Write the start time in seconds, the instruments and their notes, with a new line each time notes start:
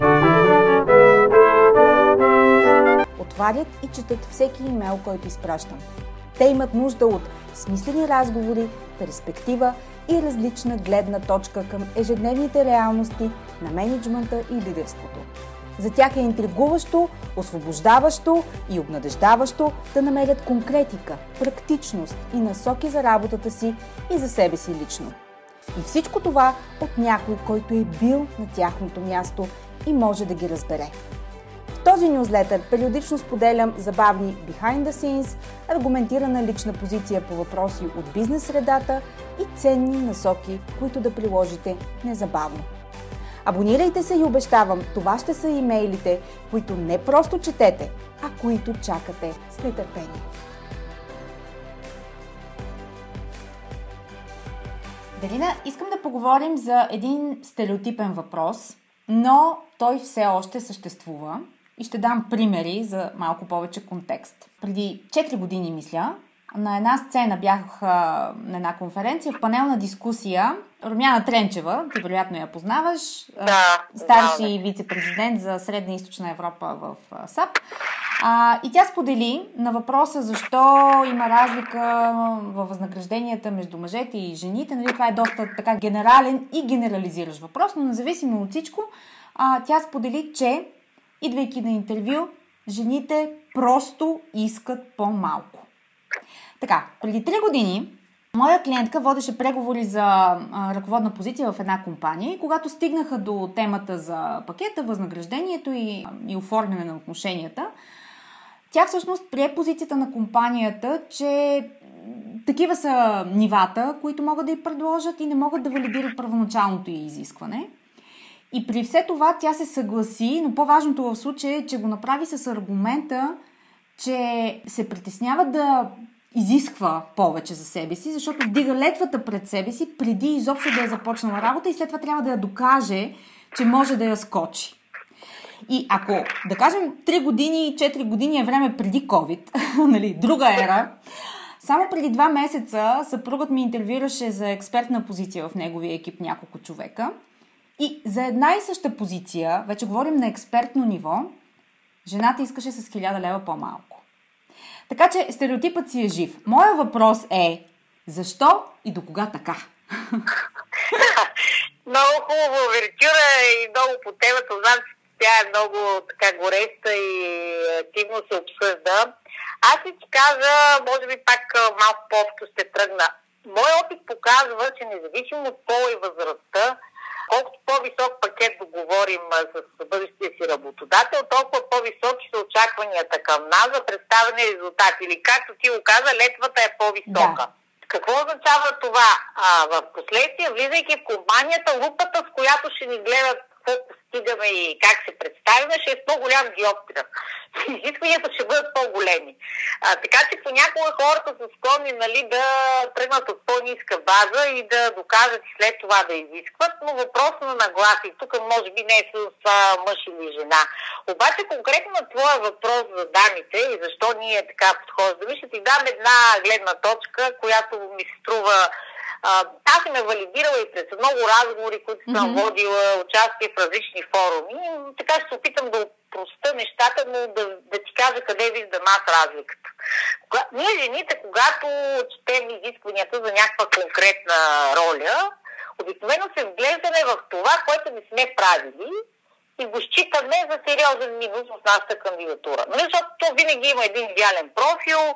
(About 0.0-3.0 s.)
0.00 tuba D3, trombone F#4, horn A4, trumpet D5
0.20 tuba E3, trombone E4, horn G4
0.33 horn A4
0.41 tuba F#3, trombone D4
0.65 trombone C#4
0.86 tuba G#3, trombone B3, horn B4, trumpet E5
1.30 tuba A3, trombone E4, horn A4, trumpet C5
1.74 tuba B3, trombone D4, trumpet D5
1.95 horn G4
2.17 tuba C4, trombone C4, trumpet E5
2.63 tuba B3, trombone D4
2.84 trumpet F5
2.98 trumpet G5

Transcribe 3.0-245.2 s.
отварят и четат всеки имейл, който изпращам. Те имат нужда от смислени разговори, перспектива и различна гледна точка към ежедневните реалности на менеджмента и лидерството. За тях е интригуващо, освобождаващо и обнадеждаващо да намерят конкретика, практичност и насоки за работата си и за себе си лично. И всичко това от някой, който е бил на тяхното място и може да ги разбере. В този нюзлетър периодично споделям забавни behind the scenes, аргументирана лична позиция по въпроси от бизнес средата и ценни насоки, които да приложите незабавно. Абонирайте се и обещавам, това ще са имейлите, които не просто четете, а които чакате с нетърпение. Дарина, искам да поговорим за един стереотипен въпрос, но той все още съществува и ще дам примери за малко повече контекст. Преди 4 години, мисля, на една сцена бях на една конференция в панелна дискусия. Румяна Тренчева, ти вероятно я познаваш, да, старши да. вице-президент за Средна и Източна Европа в САП. А, и тя сподели на въпроса защо има разлика във възнагражденията между мъжете и жените. Нали, това е доста така генерален и генерализиращ въпрос, но независимо от всичко, а, тя сподели, че идвайки на интервю, жените просто искат по-малко. Така, преди 3 години моя клиентка водеше преговори за а, ръководна позиция в една компания и когато стигнаха до темата за пакета, възнаграждението и, и оформяне на отношенията, тя всъщност прие позицията на компанията, че такива са нивата, които могат да й предложат и не могат да валидират първоначалното й изискване. И при все това тя се съгласи, но по-важното в случая е, че го направи с аргумента, че се притеснява да изисква повече за себе си, защото вдига летвата пред себе си преди изобщо да е започнала работа и след това трябва да я докаже, че може да я скочи. И ако, да кажем, 3 години, 4 години е време преди COVID, нали, друга ера, само преди два месеца съпругът ми интервюраше за експертна позиция в неговия екип няколко човека. И за една и съща позиция, вече говорим на експертно ниво, жената искаше с 1000 лева по-малко. Така че стереотипът си е жив. Моя въпрос е, защо и до кога така? много хубаво овертюра и много по темата. Знам, че тя е много така гореста и активно се обсъжда. Аз ще ти кажа, може би пак малко по-общо ще тръгна. Моят опит показва, че независимо от пола и възрастта, колкото по-висок пакет договорим с бъдещия си работодател, толкова по-високи са очакванията към нас за представени резултати. Или както ти го каза, летвата е по-висока. Да. Какво означава това? А, в последствие, влизайки в компанията, лупата, с която ще ни гледат постигаме и как се представяме, ще е с по-голям диоптер. Изискванията ще бъдат по-големи. А, така че понякога хората са склонни нали, да тръгнат от по-ниска база и да докажат и след това да изискват, но въпросът на нагласи, тук може би не е с това мъж или жена. Обаче конкретно на твоя въпрос за дамите и защо ние така подхождаме, ще ти дам една гледна точка, която ми се струва аз съм е валидирала и през много разговори, които съм mm-hmm. водила, участие в различни форуми. Така ще се опитам да проста нещата, но да, да ти кажа къде виждам аз разликата. Кога, ние жените, когато четем изискванията за някаква конкретна роля, обикновено се вглеждаме в това, което не сме правили и го считаме за сериозен минус в нашата кандидатура. Нали, защото то винаги има един идеален профил,